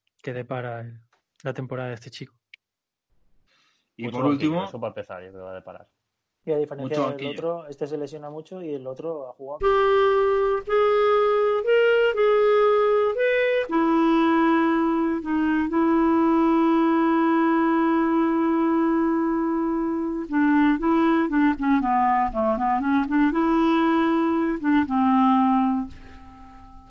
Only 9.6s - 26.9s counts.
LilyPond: \new Staff \with { instrumentName = "clarinet" } { \time 4/4 \tempo 4 = 118 g'2 gis'2 | ais'4 gis'2 b'4 | e'2. dis'4 | e'1~ |
e'1~ | e'4 d'4 e'4 d'8 cis'8 | b4 a8 b8 cis'8 d'8 e'4~ | e'4. d'8 c'2 | }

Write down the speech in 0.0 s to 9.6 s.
qué depara la temporada de este chico. Y Mucho por último, Eso para empezar, yo creo que va a deparar. Y a diferencia Mucho del otro, este se lesiona mucho y el otro ha jugado